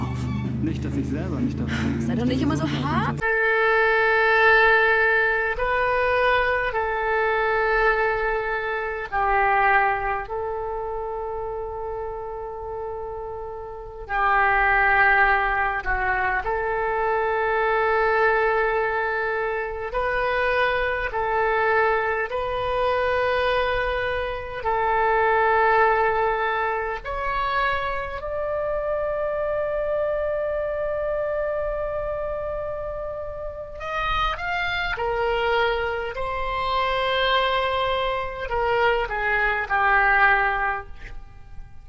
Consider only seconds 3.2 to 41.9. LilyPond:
\new Staff \with { instrumentName = "oboe" } { \time 4/4 \tempo 4 = 51 a'2 b'4 a'4~ | a'4 g'4 a'2~ | a'4~ a'16 g'4. fis'8 a'8.~ | a'2~ a'16 b'4 a'8.~ |
a'16 b'2 a'4.~ a'16~ | a'16 cis''4 d''2~ d''8.~ | d''2 dis''8 f''8 ais'4 | c''2 ais'8 gis'8 g'4 | }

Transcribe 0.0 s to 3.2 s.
auf. Nicht, dass ich selber nicht daran hänge. Sei doch nicht immer so hart,